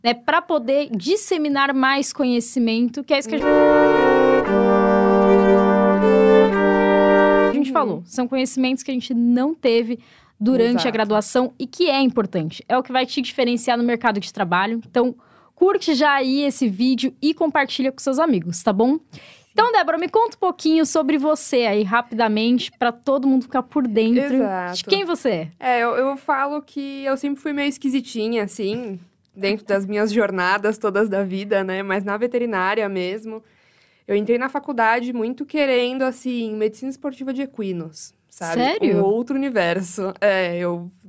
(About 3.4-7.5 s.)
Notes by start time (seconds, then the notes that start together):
3.40 D3 D4 F#4 A#4
3.94 C4
4.43 G3 A#3 D4 G4
5.99 C4 A4
6.50 D4 G4 A#4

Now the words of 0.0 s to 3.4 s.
né, para poder disseminar mais conhecimento, que é isso que uhum.